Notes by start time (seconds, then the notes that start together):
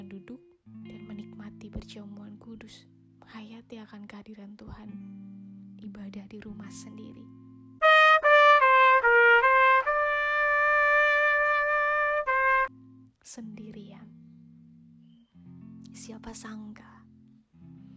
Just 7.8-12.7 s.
7.81 D#5
8.23 D5
8.60 C5
9.02 A#4
9.41 C5
9.85 D5
12.26 C5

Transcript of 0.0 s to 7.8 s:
duduk dan menikmati perjamuan kudus, menghayati akan kehadiran Tuhan, ibadah di rumah sendiri,